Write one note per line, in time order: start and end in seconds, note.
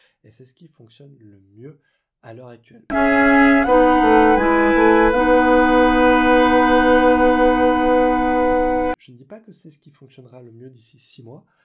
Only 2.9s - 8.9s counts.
2.90 3.64 C#4
2.90 3.66 G#4
2.90 3.63 E5
3.63 4.01 B3
3.63 4.38 D#4
3.63 8.94 B4
3.63 4.36 F#5
4.01 4.36 A3
4.36 4.72 G#3
4.36 5.11 E4
4.36 5.09 G#5
4.74 5.11 A3
5.11 8.94 B3
5.11 8.94 D#4
5.11 8.94 F#5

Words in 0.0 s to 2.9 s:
et c'est ce qui fonctionne le mieux à l'heure actuelle.